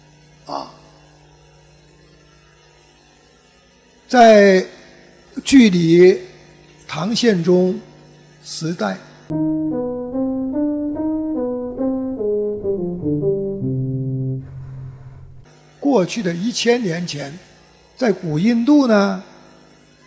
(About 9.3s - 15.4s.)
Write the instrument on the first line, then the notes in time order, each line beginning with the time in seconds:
tuba
9.30 D#4
9.71 B3
10.12 C4
10.52 D4
10.95 D#4
11.34 B3
11.77 C4
12.17 G#3
12.62 G3
12.77 F3
13.02 D3
13.20 G3
13.61 C3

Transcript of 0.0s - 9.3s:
啊。在距离唐宪宗时代